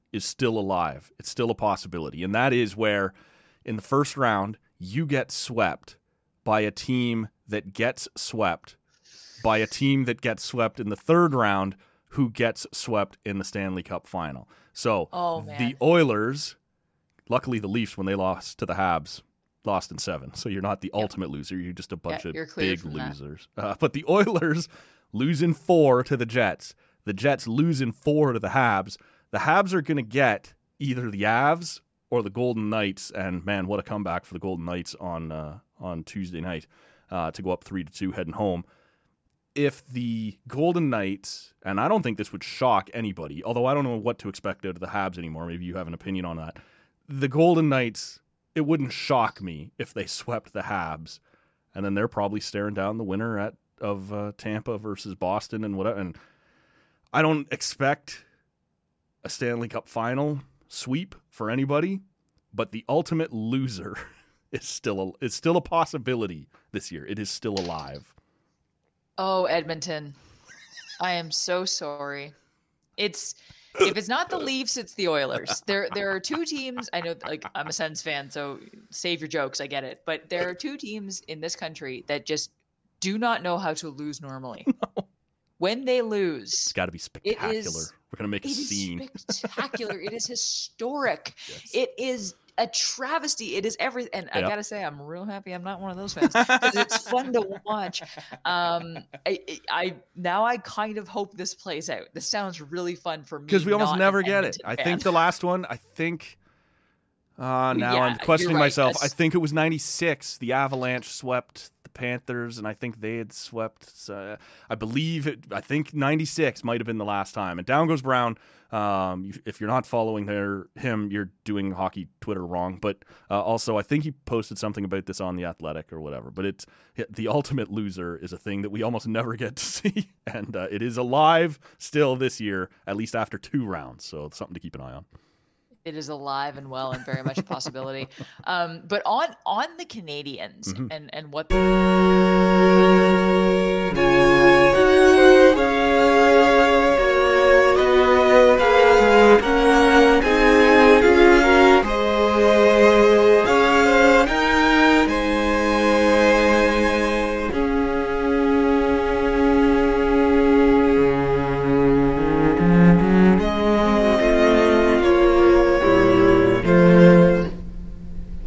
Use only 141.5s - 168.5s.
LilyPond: <<
  \new Staff \with { instrumentName = "violin" } { \time 4/4 \tempo 4 = 74 cis''2. gis''4 | fis''4 f''4.~ f''16 cis''4 dis''16~ | dis''8. f''4 fis''4 gis''4 f''16~ | f''8. dis''2 f''4 g''16~ |
g''8. gis''2. f''16~ | f''1~ | f''2. dis''4~ | dis''4 cis''2 c''4 | }
  \new Staff \with { instrumentName = "violin" } { \time 4/4 ais'2. cis''4~ | cis''8 c''8 cis''2~ cis''8. b'16~ | b'4.~ b'16 ais'4 gis'4~ gis'16~ | gis'16 ais'8 c''2 cis''8 c''8 ais'16~ |
ais'8. c''2. gis'16~ | gis'1~ | gis'2.~ gis'8. fis'16 | f'2 e'4 f'4 | }
  \new Staff \with { instrumentName = "viola" } { \time 4/4 fis'2. f'4 | fis'4 gis'4.~ gis'16 fis'4~ fis'16~ | fis'8. gis'4 cis'4 dis'4 f'16~ | f'16 fis'8 gis'2. dis'16~ |
dis'2.~ dis'8. cis'16~ | cis'1~ | cis'2.~ cis'8 c'8~ | c'4 f4 g4 a4 | }
  \new Staff \with { instrumentName = "cello" } { \time 4/4 fis2. cis4 | dis'4 cis'4.~ cis'16 ais4 b16~ | b8. ais8 gis8 ais4 c'4 cis'16~ | cis'8. gis2 cis'4 dis'16~ |
dis'8. gis2. cis'16~ | cis'1 | cis4. dis8 f8 fis8 gis4 | a4 ais4 ais,4 f4 | }
>>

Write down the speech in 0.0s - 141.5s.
is still alive. It's still a possibility. And that is where in the first round, you get swept by a team that gets swept by a team that gets swept in the third round who gets swept in the Stanley Cup final. So oh, the Oilers, luckily the Leafs, when they lost to the Habs, lost in seven. So you're not the yep. ultimate loser. You're just a bunch yeah, of big losers. Uh, but the Oilers lose in four to the Jets. The Jets lose in four to the Habs. The Habs are going to get either the Avs or the Golden Knights, and man, what a comeback for the Golden Knights on uh, on Tuesday night uh, to go up three to two heading home. If the Golden Knights, and I don't think this would shock anybody, although I don't know what to expect out of the Habs anymore. Maybe you have an opinion on that. The Golden Knights, it wouldn't shock me if they swept the Habs, and then they're probably staring down the winner at of uh, Tampa versus Boston and whatever. And I don't expect a Stanley Cup final sweep for anybody, but the ultimate loser is still a, is still a possibility this year. It is still alive. Oh, Edmonton. I am so sorry. It's if it's not the Leafs, it's the Oilers. There there are two teams. I know like I'm a Sens fan, so save your jokes, I get it. But there are two teams in this country that just do not know how to lose normally. No when they lose, it's got to be spectacular. We're going to make a scene. spectacular. it is historic. Yes. It is a travesty. It is everything. And yep. I gotta say, I'm real happy I'm not one of those fans because it's fun to watch. Um, I, I, now I kind of hope this plays out. This sounds really fun for me because we almost never get it. Fan. I think the last one. I think. Uh, now yeah, I'm questioning right. myself. That's... I think it was '96. The Avalanche swept Panthers, and I think they had swept. Uh, I believe it. I think '96 might have been the last time. And down goes Brown. Um, if you're not following their him, you're doing hockey Twitter wrong. But uh, also, I think he posted something about this on the Athletic or whatever. But it's the ultimate loser is a thing that we almost never get to see, and uh, it is alive still this year, at least after two rounds. So something to keep an eye on it is alive and well and very much a possibility. um, but on on the Canadiens Mhm. and and what